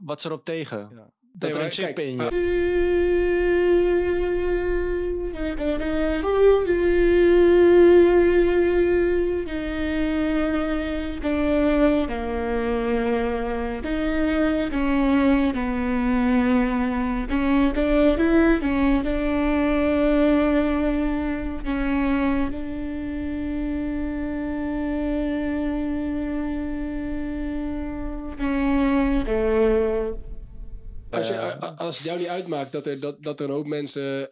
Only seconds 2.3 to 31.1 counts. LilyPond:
\new Staff \with { instrumentName = "viola" } { \time 4/4 \tempo 4 = 69 f'2.~ f'8 dis'16 d'16 | dis'8 g'8 f'2.~ | f'16 dis'2 d'4 ais8.~ | ais4~ ais16 dis'4 cis'4 b8.~ |
b4~ b16 cis'8 d'8 e'8 cis'8 d'8.~ | d'2~ d'16 cis'4 d'8.~ | d'1~ | d'2 cis'4 a4 | }